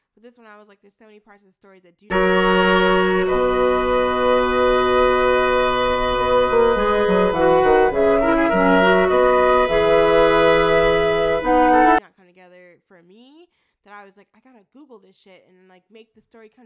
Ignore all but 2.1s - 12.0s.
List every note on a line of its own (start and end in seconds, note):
2.10 3.27 F#3
2.10 6.74 F#4
2.10 3.26 A#4
2.10 3.26 C#5
3.27 6.18 B2
3.27 8.20 B4
3.27 7.33 D#5
6.18 6.47 B3
6.50 6.75 A#3
6.75 7.04 G#3
6.75 7.33 G#4
7.07 7.31 F#3
7.31 7.60 E3
7.31 7.91 F#4
7.31 7.91 F#5
7.63 7.90 D#3
7.90 8.48 C#3
7.90 8.20 G#4
7.90 9.08 E5
8.20 8.51 E4
8.20 8.35 A#4
8.35 8.49 G#4
8.49 9.09 F#3
8.49 8.81 C#4
8.49 9.07 A#4
8.81 9.68 F#4
9.08 9.67 B3
9.08 11.71 B4
9.08 9.67 D#5
9.67 11.41 E3
9.67 11.41 G#4
9.67 11.42 E5
11.41 11.83 B3
11.41 11.98 D#4
11.41 11.98 F#5
11.72 11.98 A4
11.83 11.98 E4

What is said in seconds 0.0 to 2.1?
But this one, I was like, there's so many parts of the story that do